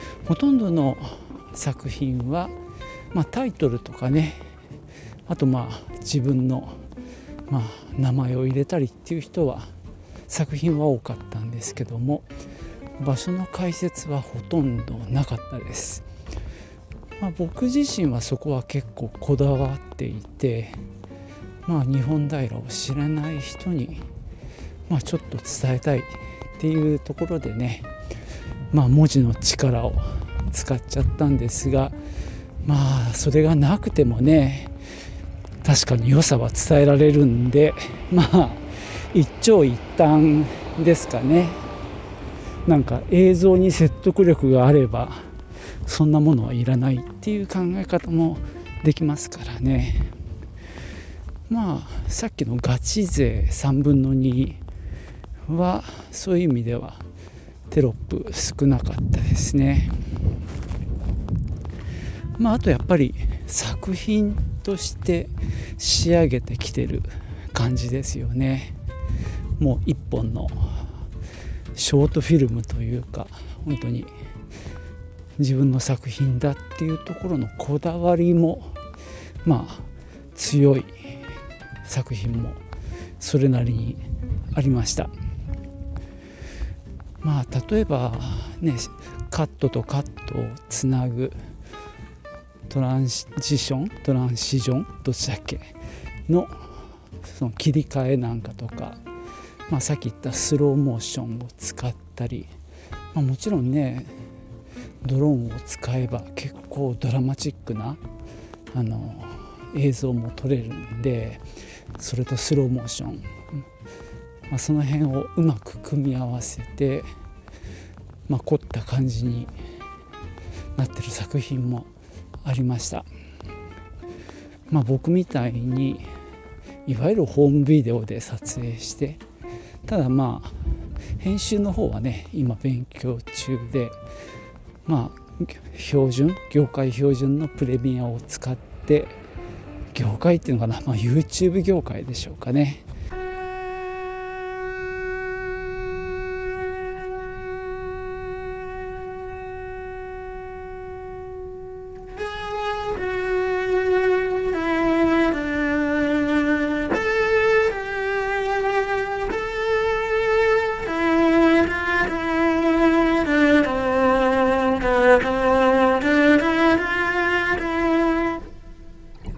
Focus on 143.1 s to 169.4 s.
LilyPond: \new Staff \with { instrumentName = "cello" } { \time 4/4 \tempo 4 = 76 fis'1~ | fis'1~ | fis'2.~ fis'8 gis'8~ | gis'8 fis'2 e'4 d'8~ |
d'4. a'4 g'4.~ | g'8 a'2 e'4 f'8 | e'4. d'8 c'4. b8 | c'4 d'8 e'8 f'4 e'4 | }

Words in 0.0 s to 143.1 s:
ほとんどの作品は、まあ、タイトルとかねあとまあ自分の、まあ、名前を入れたりっていう人は作品は多かったんですけども場所の解説はほとんどなかったです、まあ、僕自身はそこは結構こだわっていてまあ日本平を知らない人に、まあ、ちょっと伝えたいっていうところでねまあ文字の力を使っちゃったんですがまあそれがなくてもね確かに良さは伝えられるんでまあ一長一短ですかね。なんか映像に説得力があればそんなものはいらないっていう考え方もできますからね。まあさっきのガチ勢3分の2 はそういう意味ではテロップ少なかったですね。まああとやっぱり作品として仕上げてきてる感じですよね。もう一本のショートフィルムというか本当に自分の作品だっていうところのこだわりもまあ強い作品もそれなりにありました。まあ例えばねカットとカットをつなぐトランジショントランシジョンどっちだっけ？のその切り替えなんかとか、まあ、さっき言ったスローモーションを使ったり、まあ、もちろんねドローンを使えば結構ドラマチックなあの映像も撮れるんでそれとスローモーション、まあ、その辺をうまく組み合わせて、まあ、凝った感じになってる作品もありました。まあ、僕みたいにいわゆるホームビデオで撮影してただまあ編集の方はね今勉強中でまあ標準業界標準のプレミアを使って 業界っていうのかな、まあ、YouTube 業界でしょうかね